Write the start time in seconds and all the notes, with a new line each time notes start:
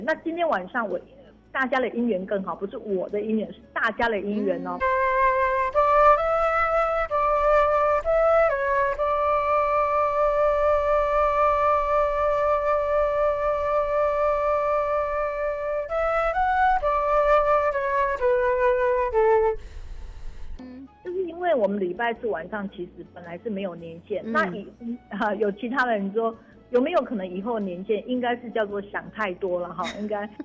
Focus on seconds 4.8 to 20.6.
4.80 C5
5.73 D5
6.16 E5
7.09 D5
8.04 E5
8.49 C#5
8.97 D5
15.89 E5
16.33 F#5
16.81 D5
17.72 C#5
18.19 B4
19.12 A4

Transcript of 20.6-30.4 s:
嗯就是因为我们礼拜四晚上其实本来是没有年限，嗯、那以哈有其他人说有没有可能以后年限，应该是叫做想太多了哈， 应该